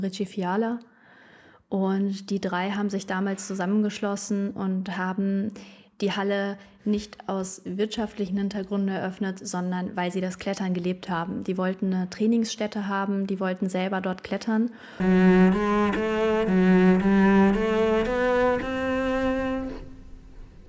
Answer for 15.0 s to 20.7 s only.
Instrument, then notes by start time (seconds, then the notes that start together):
cello
15.00 F#3
15.52 G#3
15.95 A3
16.46 F#3
17.00 G3
17.54 A3
18.05 B3
18.62 C4